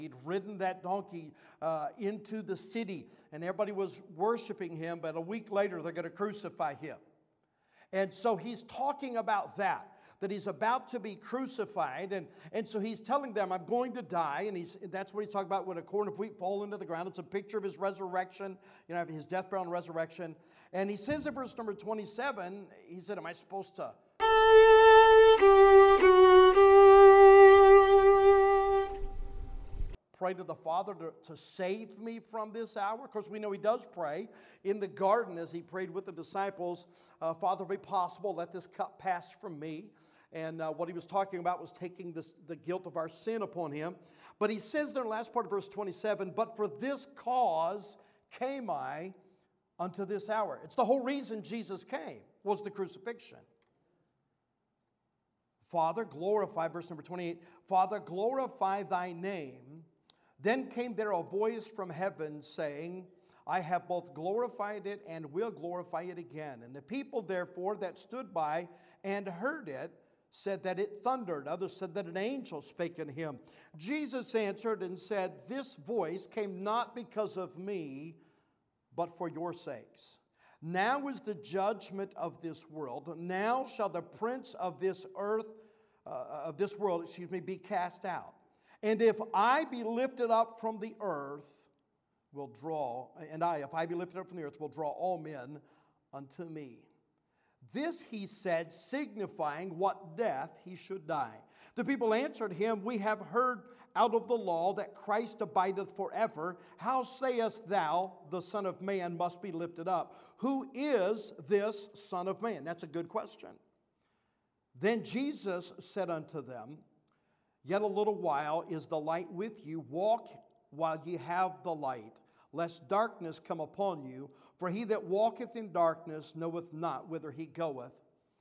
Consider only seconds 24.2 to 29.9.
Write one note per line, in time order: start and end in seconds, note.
24.20 25.38 A4
25.40 25.99 G4
26.01 26.54 F#4
26.54 28.90 G4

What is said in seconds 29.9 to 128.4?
pray to the Father to, to save me from this hour? Of course, we know he does pray in the garden as he prayed with the disciples, uh, Father, be possible, let this cup pass from me. And uh, what he was talking about was taking this, the guilt of our sin upon him. But he says there in the last part of verse 27 But for this cause came I unto this hour. It's the whole reason Jesus came, was the crucifixion. Father, glorify, verse number 28, Father, glorify thy name. Then came there a voice from heaven saying, I have both glorified it and will glorify it again. And the people, therefore, that stood by and heard it, said that it thundered. Others said that an angel spake unto him. Jesus answered and said, This voice came not because of me, but for your sakes. Now is the judgment of this world. Now shall the prince of this earth, uh, of this world, excuse me, be cast out. And if I be lifted up from the earth, will draw, and I, if I be lifted up from the earth, will draw all men unto me. This he said, signifying what death he should die. The people answered him, We have heard out of the law that Christ abideth forever. How sayest thou, the Son of Man must be lifted up? Who is this Son of Man? That's a good question. Then Jesus said unto them, Yet a little while is the light with you. Walk while ye have the light lest darkness come upon you. For he that walketh in darkness knoweth not whither he goeth.